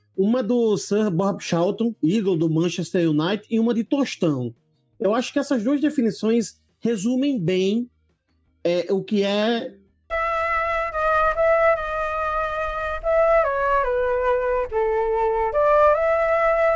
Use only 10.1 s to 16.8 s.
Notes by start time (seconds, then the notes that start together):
10.10 E5
10.92 D#5
11.35 E5
11.75 D#5
13.03 E5
13.44 C#5
13.83 B4
14.71 A4
15.52 D5
15.94 E5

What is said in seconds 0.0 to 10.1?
Uma do Sir Bob Charlton, ídolo do Manchester United, e uma de Tostão. Eu acho que essas duas definições resumem bem é, o que é